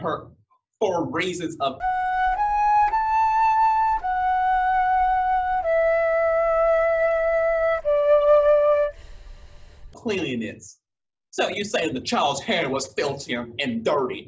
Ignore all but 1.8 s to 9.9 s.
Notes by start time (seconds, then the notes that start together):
1.80 F#5
2.36 G#5
2.91 A5
4.01 F#5
5.62 E5
7.83 D5